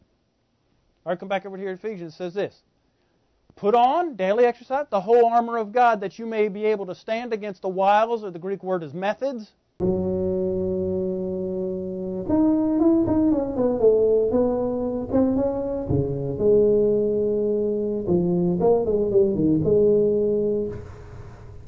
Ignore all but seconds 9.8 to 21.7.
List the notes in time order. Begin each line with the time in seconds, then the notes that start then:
9.80 F#3
12.29 D#4
12.79 E4
13.06 D#4
13.31 C#4
13.56 B3
13.79 A3
14.31 B3
15.12 C4
15.36 C#4
15.88 C#3
16.38 G#3
18.07 F3
18.60 A#3
18.85 G#3
19.11 G3
19.34 D#3
19.64 G#3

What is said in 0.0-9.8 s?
All right, come back over here to Ephesians. It says this. Put on, daily exercise, the whole armor of God that you may be able to stand against the wiles, or the Greek word is methods,